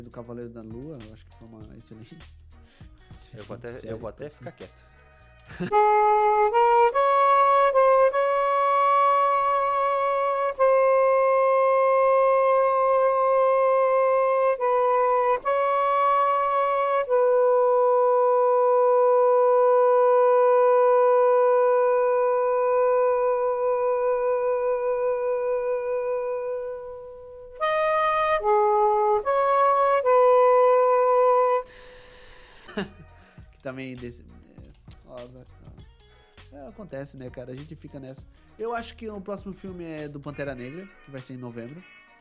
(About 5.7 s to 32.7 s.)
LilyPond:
\new Staff \with { instrumentName = "saxophone" } { \time 4/4 \tempo 4 = 74 gis'4 ais'8 cis''4 c''8 cis''4~ | cis''2 c''2~ | c''2. b'4 | cis''2 b'2~ |
b'1~ | b'1~ | b'2. dis''4 | gis'4 cis''4 b'2 | }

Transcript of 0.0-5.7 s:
do Cavaleiro da Lua. Eu acho que foi uma excelente. Eu vou até, série, eu vou até assim, ficar quieto.